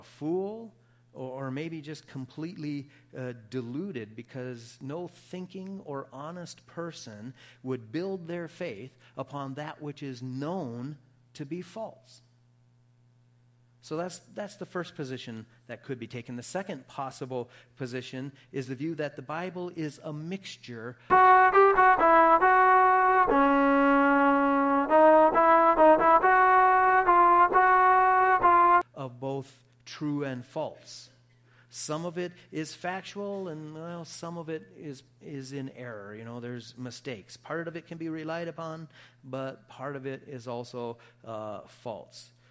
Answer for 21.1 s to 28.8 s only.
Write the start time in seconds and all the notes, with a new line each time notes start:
21.10 F#4
21.52 G4
21.76 F#4
21.99 E4
22.40 F#4
23.30 C#4
24.89 D#4
25.34 E4
25.77 D#4
25.99 E4
26.22 F#4
27.05 F4
27.53 F#4
28.42 F4